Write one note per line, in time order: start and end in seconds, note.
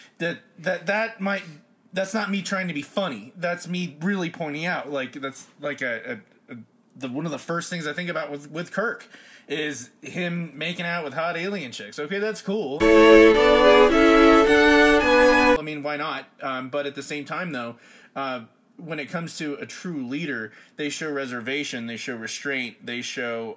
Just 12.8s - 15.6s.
12.80 13.35 A3
12.80 13.34 E4
12.80 13.63 A4
12.80 13.33 C#5
13.34 13.89 B3
13.34 13.88 D4
13.34 13.89 D5
13.63 13.90 G#4
13.88 14.44 C#4
13.88 14.43 E4
13.88 15.03 A4
13.88 14.46 E5
14.46 15.56 D4
14.46 15.02 D4
14.46 14.99 F#5
14.99 15.56 B3
14.99 15.56 B4
14.99 15.55 G#5